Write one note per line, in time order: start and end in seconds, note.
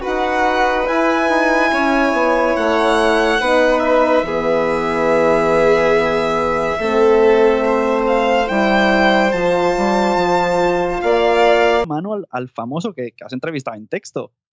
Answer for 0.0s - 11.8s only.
0.00 0.87 D#4
0.00 0.85 F#4
0.00 1.70 B4
0.00 0.87 F#5
0.86 3.39 E4
0.86 1.28 E4
0.86 2.55 G#5
1.28 1.70 D#4
1.72 2.12 C#4
1.72 3.40 C#5
2.12 2.54 B3
2.55 3.40 A3
2.55 3.79 F#5
3.40 4.22 B3
3.40 4.24 D#4
3.40 4.25 B4
3.79 8.01 E5
4.22 6.76 E3
4.22 6.79 B3
4.22 6.79 G#4
6.79 8.48 A3
6.79 8.46 C4
6.79 7.64 A4
7.65 11.03 C5
8.06 8.48 F5
8.46 9.33 G3
8.46 9.31 E4
8.46 9.31 G5
9.31 9.75 F3
9.31 11.84 F4
9.31 11.00 A5
9.77 10.16 G3
10.16 11.00 F3
11.01 11.84 A#3
11.01 11.84 D5
11.01 11.84 F5